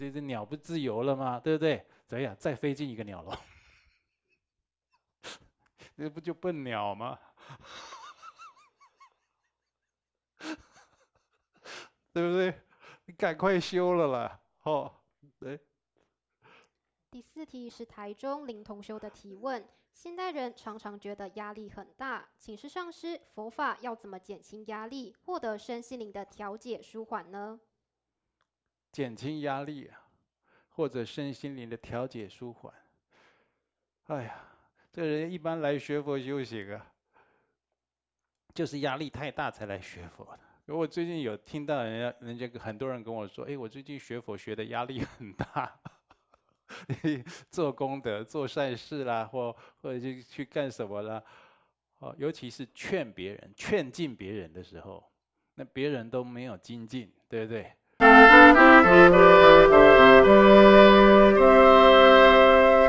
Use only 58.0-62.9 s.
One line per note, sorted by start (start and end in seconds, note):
58.00 58.28 A3
58.00 58.28 C4
58.00 58.54 A4
58.00 58.53 F5
58.29 58.57 B3
58.29 58.56 D4
58.53 58.84 C4
58.53 58.84 E4
58.53 58.82 G4
58.53 59.09 E5
58.82 59.40 F3
58.82 59.10 A4
58.88 59.13 F4
59.10 62.89 G4
59.10 59.68 B4
59.10 59.66 D5
59.40 59.68 E3
59.69 59.96 D3
59.69 60.22 C5
59.69 60.25 E5
59.96 60.24 C3
60.22 61.37 G3
60.22 61.35 B4
60.22 61.39 D5
61.35 62.89 C4
61.35 62.89 C5
61.35 62.89 E5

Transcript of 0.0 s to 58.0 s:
这只鸟不自由了吗？对不对？怎样？再飞进一个鸟笼，那不就笨鸟吗？对不对？你赶快修了啦！哦，对。第四题是台中林同修的提问：现代人常常觉得压力很大，请示上师，佛法要怎么减轻压力，获得身心灵的调节舒缓呢？减轻压力啊，或者身心灵的调节舒缓。哎呀，这人一般来学佛修行啊，就是压力太大才来学佛的。我最近有听到人家，人家很多人跟我说：“哎，我最近学佛学的压力很大，做功德、做善事啦，或或者去去干什么啦。哦，尤其是劝别人、劝进别人的时候，那别人都没有精进，对不对？